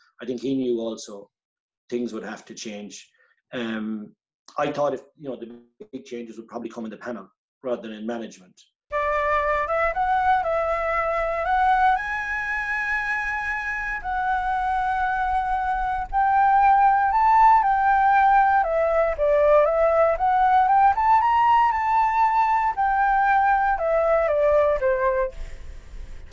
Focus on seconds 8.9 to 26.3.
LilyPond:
\new Staff \with { instrumentName = "flute" } { \time 4/4 \tempo 4 = 117 d''4. e''8 fis''4 e''4~ | e''4 fis''4 gis''2~ | gis''2 fis''2~ | fis''2 g''2 |
a''4 g''2 e''4 | d''4 e''4 fis''4 g''8 a''8 | ais''4 a''2 g''4~ | g''4 e''4 d''4 c''4 | }